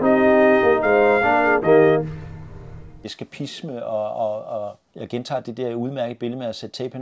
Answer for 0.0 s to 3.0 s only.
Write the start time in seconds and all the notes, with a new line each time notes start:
0.00 C4 D#4 G4 D#5
0.62 A#3
0.82 G#3 C5 F5
1.22 A#3 D4 A#4
1.42 G#4
1.62 D#3 A#3 G4 D#5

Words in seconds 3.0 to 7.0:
eskapisme, og, og, og jeg gentager det der udmærket billede med at sætte tape hen